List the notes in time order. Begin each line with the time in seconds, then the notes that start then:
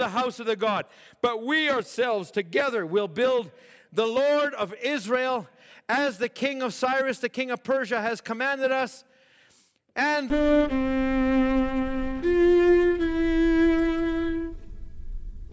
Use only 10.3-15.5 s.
10.30 D4
10.68 C4
12.22 F4
12.99 E4